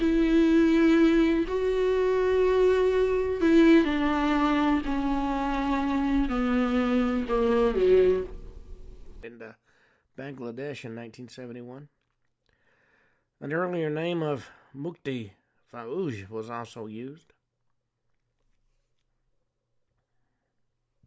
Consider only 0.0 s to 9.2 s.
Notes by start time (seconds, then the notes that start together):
0.00 E4
1.47 F#4
3.41 E4
3.84 D4
4.85 C#4
6.29 B3
7.28 A#3
7.75 F#3